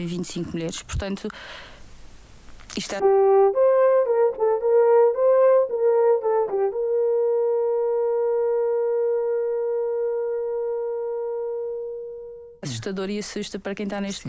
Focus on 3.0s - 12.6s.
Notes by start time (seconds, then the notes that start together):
3.00 G4
3.54 C5
4.06 A#4
4.38 A4
4.61 A#4
5.14 C5
5.69 A#4
6.21 A4
6.49 G4
6.72 A#4